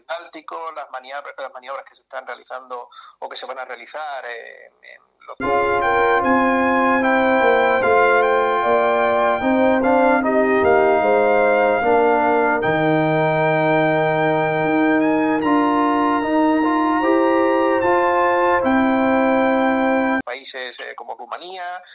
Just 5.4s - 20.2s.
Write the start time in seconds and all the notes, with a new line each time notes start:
5.40 C#4 F4 G#4 F5
5.81 A#4 G5
6.21 C4 C5 G#5
7.01 E4 G5
7.41 A#3
7.82 A3 F4 F5
8.22 G5
8.62 A#3 D5
9.40 C4 D#4 C5
9.82 D4 F5
10.21 D#4 G4 D#5
10.62 A#3 F5
11.00 G#3 C5
11.81 A#3 D4 A#4
12.61 D#3 D#4 G5
14.64 D#4
15.00 G#5
15.41 D4 F4 A#5
16.22 D#4
16.63 F4
17.00 E4 G4 C5
17.80 F4 A5
18.61 C4 E4 G5